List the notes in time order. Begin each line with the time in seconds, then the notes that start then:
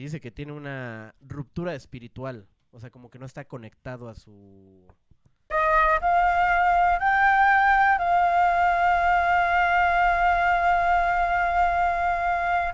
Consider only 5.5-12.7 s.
5.50 D#5
6.00 F5
6.99 G5
7.98 F5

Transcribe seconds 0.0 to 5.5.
dice que tiene una ruptura espiritual. O sea, como que no está conectado a su.